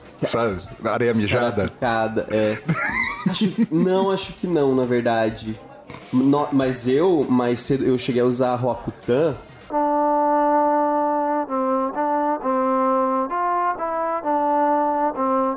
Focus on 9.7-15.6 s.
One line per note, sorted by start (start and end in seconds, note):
9.70 11.47 D4
11.47 11.93 C4
11.94 12.40 D4
12.42 13.29 C4
13.29 13.75 F4
13.78 14.23 E4
14.23 15.14 D4
15.16 15.57 C4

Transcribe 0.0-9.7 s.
sabe? Areia mijada. Picada, é. Acho, não, acho que não, na verdade. No- mas eu, mais cedo, eu cheguei a usar Roacutan,